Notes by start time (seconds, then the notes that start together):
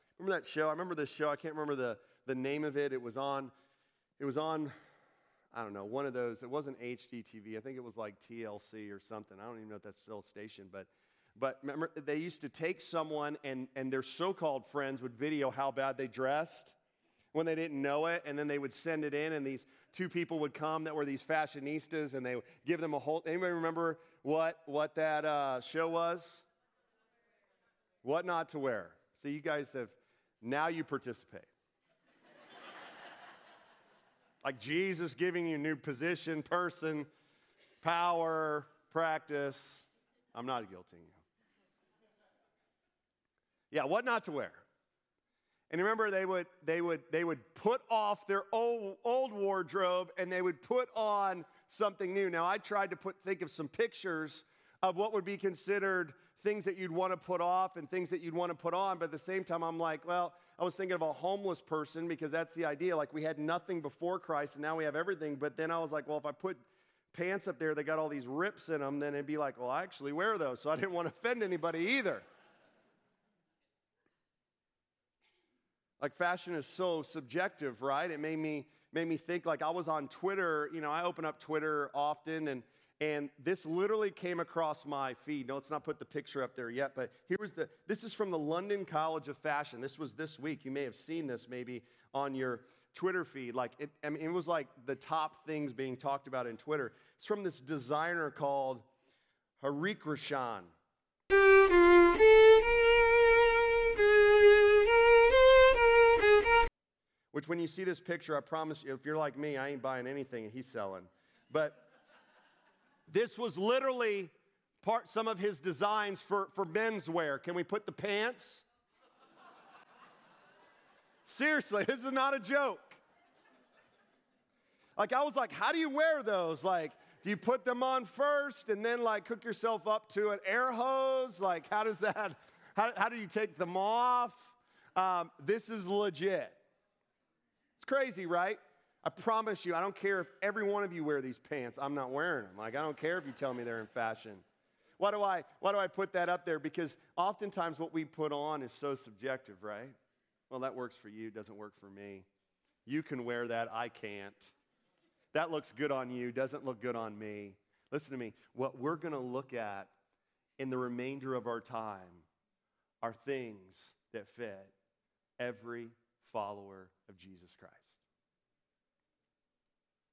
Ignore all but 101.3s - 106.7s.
101.30 G4
101.70 F4
102.18 A4
102.61 A#4
103.96 G#4
104.86 A#4
105.30 C5
105.74 A#4
106.20 G#4
106.43 A#4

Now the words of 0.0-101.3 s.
Remember that show? I remember this show. I can't remember the, the name of it. It was on, it was on, I don't know, one of those. It wasn't HGTV. I think it was like TLC or something. I don't even know if that's still a station, but but remember, they used to take someone and, and their so called friends would video how bad they dressed when they didn't know it, and then they would send it in, and these two people would come that were these fashionistas, and they would give them a whole. Anybody remember what what that uh, show was? What not to wear. So you guys have now you participate. Like Jesus giving you new position, person, power, practice. I'm not guilting you. Yeah, what not to wear. And remember, they would, they would, they would put off their old, old wardrobe and they would put on something new. Now, I tried to put, think of some pictures of what would be considered things that you'd want to put off and things that you'd want to put on. But at the same time, I'm like, well, I was thinking of a homeless person because that's the idea. Like, we had nothing before Christ and now we have everything. But then I was like, well, if I put pants up there that got all these rips in them, then it'd be like, well, I actually wear those. So I didn't want to offend anybody either. Like fashion is so subjective, right? It made me made me think like I was on Twitter, you know, I open up Twitter often and and this literally came across my feed. No, let's not put the picture up there yet, but here was the this is from the London College of Fashion. This was this week. You may have seen this maybe on your Twitter feed. Like it, I mean, it was like the top things being talked about in Twitter. It's from this designer called Harikrishnan.